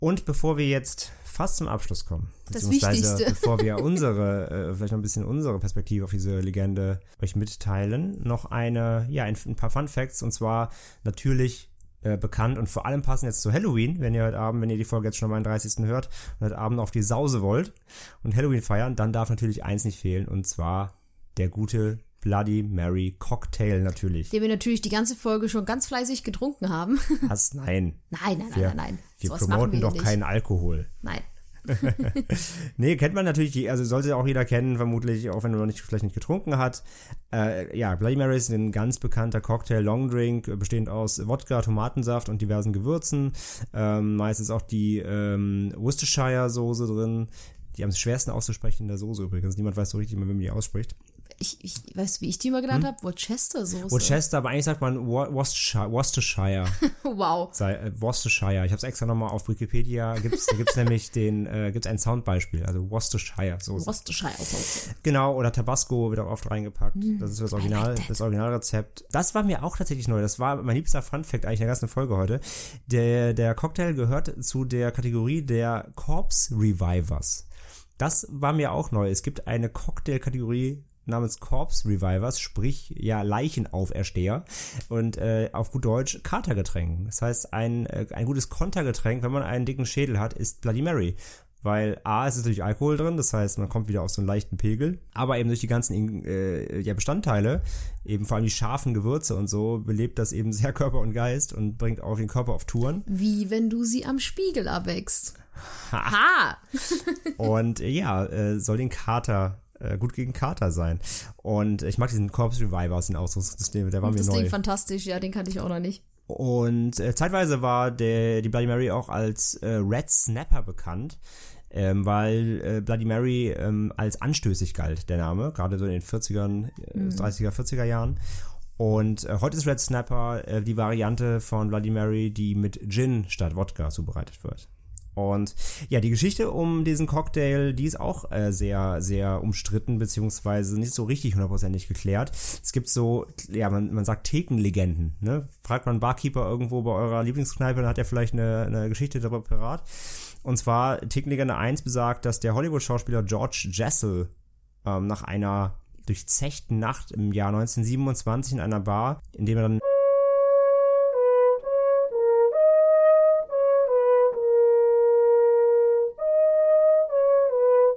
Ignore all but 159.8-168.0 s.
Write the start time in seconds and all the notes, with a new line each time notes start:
159.80 C#5
161.13 B4
161.62 C#5
162.11 A#4
162.51 D#5
163.48 C#5
163.87 B4
164.33 A#4
166.18 D#5
167.09 C#5
167.49 B4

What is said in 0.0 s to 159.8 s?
Und bevor wir jetzt fast zum Abschluss kommen, Das Wichtigste. bevor wir unsere, äh, vielleicht noch ein bisschen unsere Perspektive auf diese Legende euch mitteilen, noch eine, ja, ein, ein paar Fun Facts. Und zwar natürlich äh, bekannt und vor allem passen jetzt zu Halloween, wenn ihr heute Abend, wenn ihr die Folge jetzt schon am 31. hört und heute Abend auf die Sause wollt und Halloween feiern, dann darf natürlich eins nicht fehlen und zwar der gute Bloody Mary Cocktail natürlich. Den wir natürlich die ganze Folge schon ganz fleißig getrunken haben. Was? Nein. nein, nein, nein, Wir, nein, nein. wir Sowas machen promoten wir doch hier keinen Alkohol. Nein. Nee, kennt man natürlich, also sollte auch jeder kennen, vermutlich, auch wenn man nicht, vielleicht nicht getrunken hat. Äh, ja, Bloody Mary ist ein ganz bekannter Cocktail, Longdrink, äh, bestehend aus Wodka, Tomatensaft und diversen Gewürzen. Ähm, meistens auch die ähm, Worcestershire-Soße drin. Die am schwersten auszusprechen in der Soße übrigens. Niemand weiß so richtig, wie man die ausspricht. Ich, ich weiß, wie ich die immer genannt habe? Worcester-Soße. Worcester, aber eigentlich sagt man Wor- Worcestershire. Worcestershire. wow. sei, äh, Worcestershire. Ich habe es extra nochmal auf Wikipedia. Gibt's, da gibt's nämlich den, äh, gibt's ein Soundbeispiel, also Worcestershire. So Worcestershire-Soße. Genau, oder Tabasco wird auch oft reingepackt. Mm, Das ist das Original, das Originalrezept. Das war mir auch tatsächlich neu. Das war mein liebster Funfact eigentlich in der ganzen Folge heute. Der, der Cocktail gehört zu der Kategorie der Corpse Revivers. Das war mir auch neu. Es gibt eine Cocktail-Kategorie namens Corpse Revivers, sprich ja Leichenaufersteher und äh, auf gut Deutsch Katergetränk. Das heißt, ein, äh, ein gutes Kontergetränk, wenn man einen dicken Schädel hat, ist Bloody Mary. Weil A, es ist natürlich Alkohol drin, das heißt, man kommt wieder auf so einen leichten Pegel, aber eben durch die ganzen äh, ja, Bestandteile, eben vor allem die scharfen Gewürze und so, belebt das eben sehr Körper und Geist und bringt auch den Körper auf Touren. Wie wenn du sie am Spiegel abwächst. Ha! Und äh, ja, äh, soll den Kater äh, gut gegen Kater sein. Und ich mag diesen Corpse Reviver aus den Ausdruckssystem, der war mir Das neu. klingt fantastisch, ja, den kannte ich auch noch nicht. Und äh, zeitweise war der, die Bloody Mary auch als äh, Red Snapper bekannt, ähm, weil äh, Bloody Mary ähm, als anstößig galt, der Name, gerade so in den 40ern, äh, 30er, 40er Jahren. Und äh, heute ist Red Snapper äh, die Variante von Bloody Mary, die mit Gin statt Wodka zubereitet wird. Und ja, die Geschichte um diesen Cocktail, die ist auch äh, sehr, sehr umstritten, beziehungsweise nicht so richtig hundertprozentig geklärt. Es gibt so, ja, man, man sagt Thekenlegenden. Ne? Fragt man Barkeeper irgendwo bei eurer Lieblingskneipe, dann hat er vielleicht eine, eine Geschichte darüber parat. Und zwar Thekenlegende 1 besagt, dass der Hollywood-Schauspieler George Jessel ähm, nach einer durchzechten Nacht im Jahr 1927 in einer Bar, in dem er dann